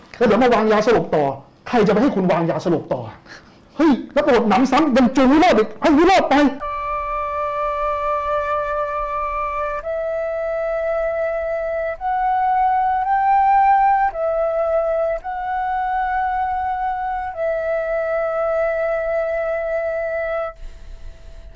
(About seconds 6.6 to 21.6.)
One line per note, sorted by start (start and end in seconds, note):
6.60 9.81 D5
9.82 11.96 E5
11.97 13.04 F#5
13.04 14.11 G5
14.12 15.19 E5
15.22 17.33 F#5
17.33 20.55 E5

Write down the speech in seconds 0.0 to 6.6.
แล้วเดี๋ยวมาวางยาสลบต่อใครจะไปให้คุณวางยาสลบต่อเฮ้ยแล้วปรากฏหนำซ้ำยังจูงวิโรจน์อีกให้วิโรจน์ไป